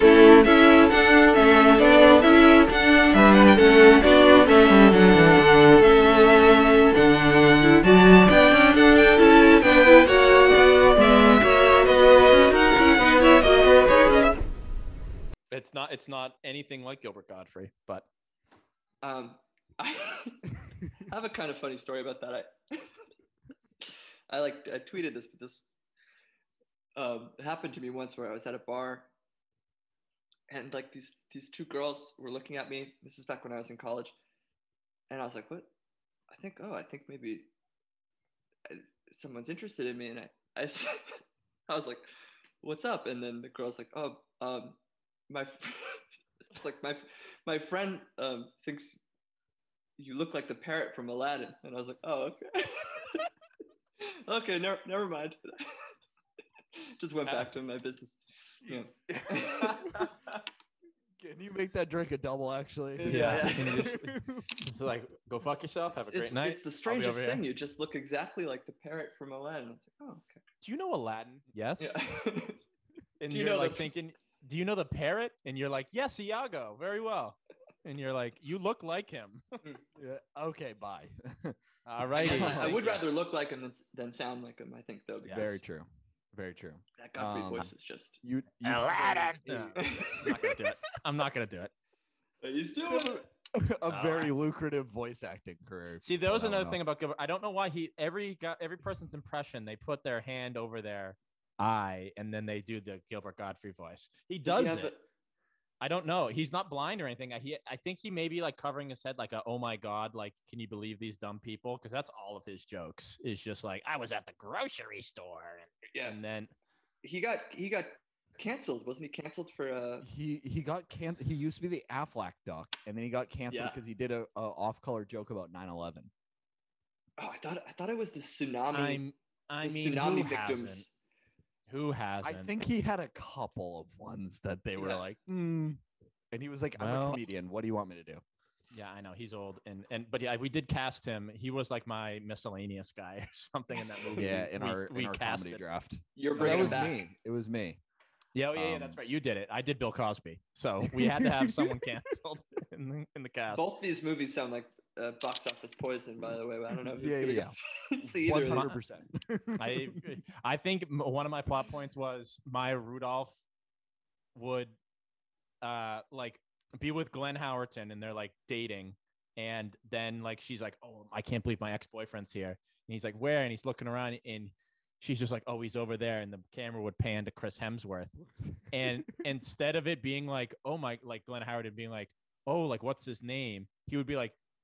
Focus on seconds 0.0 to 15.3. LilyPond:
<<
  \new Staff \with { instrumentName = "violin" } { \time 4/4 \tempo 4 = 134 a'4 e''4 fis''4 e''4 | d''4 e''4 fis''4 e''8 fis''16 g''16 | fis''4 d''4 e''4 fis''4~ | fis''4 e''2~ e''8 fis''8~ |
fis''4. a''4 g''4 fis''8 | g''8 a''4 g''4 fis''4.~ | fis''8 e''2 dis''4. | fis''4. e''8 dis''4 cis''8 dis''16 e''16 | }
  \new Staff \with { instrumentName = "violin" } { \time 4/4 e'4 a'2.~ | a'2. b'4 | a'4 fis'4 a'2~ | a'1~ |
a'4. d''2 a'8~ | a'4. b'4 cis''4 d''8~ | d''4. cis''4 b'4. | ais'4 b'8 cis''8 dis''8 b'4. | }
  \new Staff \with { instrumentName = "viola" } { \time 4/4 cis'4 e'4 d'4 cis'4 | d'4 e'4 d'2 | cis'4 d'4 cis'4 d'4~ | d'4 cis'2~ cis'8 d'8~ |
d'4 e'8 fis'4 d'4.~ | d'8 e'4 d'8 e'8 fis'4.~ | fis'8 b4 fis'2~ fis'8~ | fis'8 e'8 dis'8 e'8 fis'4 gis'4 | }
  \new Staff \with { instrumentName = "cello" } { \time 4/4 a4 cis'4 d'4 a4 | b4 cis'4 d'4 g4 | a4 b4 a8 g8 fis8 e8 | d4 a2~ a8 d8~ |
d4. fis4 b8 cis'8 d'8~ | d'8 cis'4 b4 ais4 b8~ | b8 gis4 ais4 b4 cis'8 | dis'8 cis'8 b4 ais8 b8 dis'8 cis'8 | }
>>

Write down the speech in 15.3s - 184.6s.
It's not. It's not anything like Gilbert Gottfried, but Um, I have a kind of funny story about that. I, I like I tweeted this, but this um, it happened to me once where I was at a bar, and like these these two girls were looking at me. This is back when I was in college, and I was like, "What?" I think, "Oh, I think maybe uh, someone's interested in me." And I I, I was like, "What's up?" And then the girl's like, "Oh, um, my." It's like my my friend um, thinks you look like the parrot from Aladdin, and I was like, oh, okay, okay, never never mind. Just went back to my business. Yeah, can you make that drink a double actually Yeah. Can you just- it's like go fuck yourself. Have a great it's, night. it's the strangest over here. thing. You just look exactly like the parrot from Aladdin. Like, oh, okay. Do you know Aladdin? Yes. Yeah. And Do you you're know like the- thinking, do you know the parrot? And you're like, yes, Iago. Very well. and you're like, you look like him. Hmm. Yeah, okay, bye. All righty. I, would rather look like him than, than sound like him. I think though. because Very true. Very true. That Gottfried Um, voice is just. You, you Aladdin. No, I'm not gonna do it. I'm not gonna do it. He's doing it. a very lucrative voice acting career. See, there was But I don't another thing about Gilbert. I don't know why he every got every person's impression they put their hand over their eye and then they do the Gilbert Gottfried voice. He Does does he have it. I don't know. He's not blind or anything. I he I think he may be like covering his head like a oh my god, like can you believe these dumb people? Because that's all of his jokes. Is just like I was at the grocery store Yeah, and then he got he got canceled, wasn't he? Canceled for uh. he he got can he used to be the Aflac duck, and then he got canceled Yeah. because he did a, a off color joke about 9/11. Oh, I thought I thought it was the tsunami. I'm I the mean tsunami who victims. hasn't? Who hasn't? I think he had a couple of ones that they were Yeah. like, "Hmm." and he was like, "I'm Well- a comedian. What do you want me to do?" Yeah, I know he's old, and and but yeah, we did cast him. He was like my miscellaneous guy or something in that movie. Yeah, in we, our we in our cast comedy it. draft. You're that bringing was him back. me. It was me. Yeah, oh, yeah, yeah, that's Um, right. You did it. I did Bill Cosby, so we had to have someone canceled in the, in the cast. Both these movies sound like uh, box office poison, by the way. but I don't know. If it's Yeah, gonna yeah, either One of One hundred percent. I I think one of my plot points was Maya Rudolph would uh like be with Glenn Howerton and they're like dating and then like she's like oh I can't believe my ex-boyfriend's here and he's like where and he's looking around and she's just like oh he's over there and the camera would pan to Chris Hemsworth and instead of it being like oh my like Glenn Howard being like oh like what's his name he would be like